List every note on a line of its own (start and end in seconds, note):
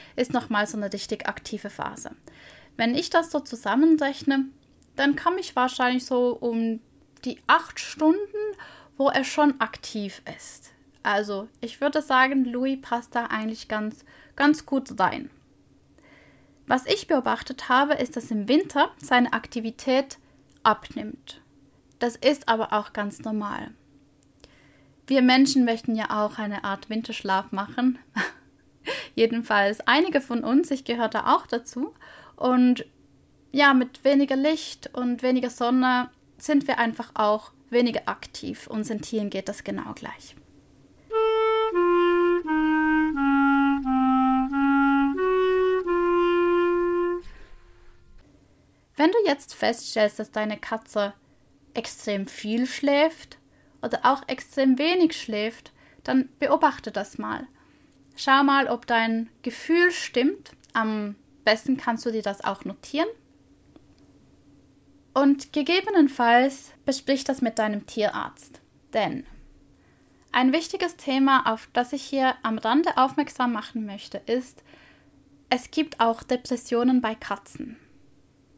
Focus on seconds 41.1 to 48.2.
41.10 41.72 A4
41.72 42.40 F4
42.44 43.12 D#4
43.12 43.80 C#4
43.81 44.48 C4
44.48 45.14 C#4
45.14 45.82 F#4
45.84 47.20 F4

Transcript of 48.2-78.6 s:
Wenn du jetzt feststellst, dass deine Katze extrem viel schläft oder auch extrem wenig schläft, dann beobachte das mal. Schau mal, ob dein Gefühl stimmt. Am besten kannst du dir das auch notieren. Und gegebenenfalls besprich das mit deinem Tierarzt. Denn ein wichtiges Thema, auf das ich hier am Rande aufmerksam machen möchte, ist, es gibt auch Depressionen bei Katzen.